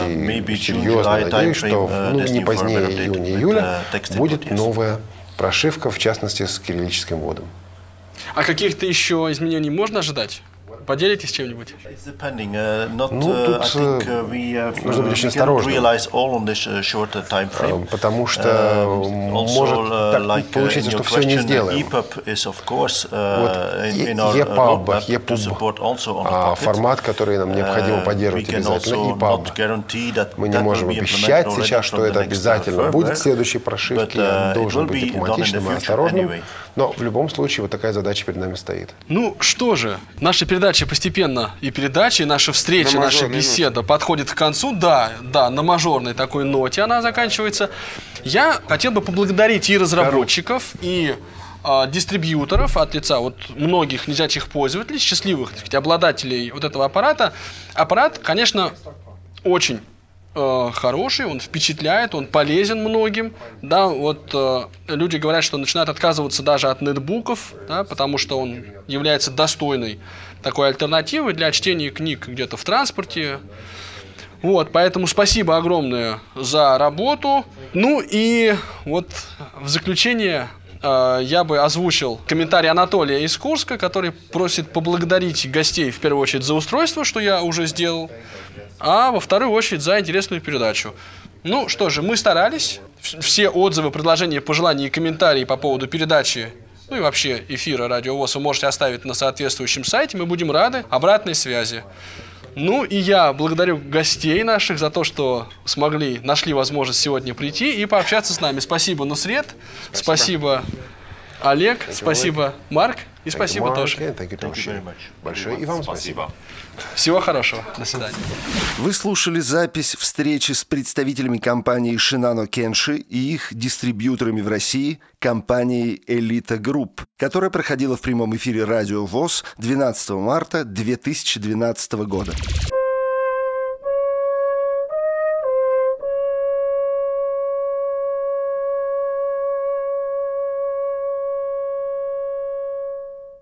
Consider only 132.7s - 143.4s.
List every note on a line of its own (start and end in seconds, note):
132.70 133.79 C5
133.82 134.89 C#5
134.89 135.43 D#5
135.43 135.98 C5
135.99 143.41 C#5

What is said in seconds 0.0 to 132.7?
uh, и серьезно надеюсь, что uh, ну, не позднее июня-июля uh, будет новая прошивка, в частности, с кириллическим вводом. А каких-то еще изменений можно ожидать? Поделитесь чем-нибудь? Uh, Ну, uh, тут, uh, э, have, нужно быть uh, очень осторожным. uh, uh. Э, Потому что Um, может uh, так uh, получиться, что все не uh, сделаем. EPUB is, of course, uh, Вот uh, EPUB, EPUB, а, pocket. формат, который нам необходимо Uh, поддерживать обязательно, EPUB. Мы не можем обещать сейчас, что это uh, обязательно будет в следующей прошивке. uh, должен быть дипломатичным и осторожным. Но в любом случае вот такая задача перед нами стоит. Ну что же, наша передача постепенно и передача, и наша встреча, На наша беседа подходит к концу. Да, да, на мажорной такой ноте она заканчивается. Я хотел бы поблагодарить и разработчиков, и а, дистрибьюторов от лица вот многих незрячих пользователей, счастливых так сказать, обладателей вот этого аппарата. Аппарат, конечно, очень э, хороший, он впечатляет, он полезен многим. Да, вот э, люди говорят, что начинают отказываться даже от нетбуков, да, потому что он является достойной такой альтернативой для чтения книг где-то в транспорте. Вот, поэтому спасибо огромное за работу. Ну и вот в заключение э, я бы озвучил комментарий Анатолия из Курска, который просит поблагодарить гостей в первую очередь за устройство, что я уже сделал, а во вторую очередь за интересную передачу. Ну что же, мы старались. Вс- Все отзывы, предложения, пожелания и комментарии по поводу передачи ну и вообще эфира Радио ВОЗ вы можете оставить на соответствующем сайте. Мы будем рады обратной связи. Ну и я благодарю гостей наших за то, что смогли, нашли возможность сегодня прийти и пообщаться с нами. Спасибо, Нусред. Спасибо, Олег. Спасибо, Марк. И спасибо thank you, Toshi. Большое и вам спасибо. Всего хорошего. До свидания. Вы слушали запись встречи с представителями компании Shinano Kenshi и их дистрибьюторами в России, компанией Elita Group, которая проходила в прямом эфире Радио ВОЗ 12 марта 2012 года.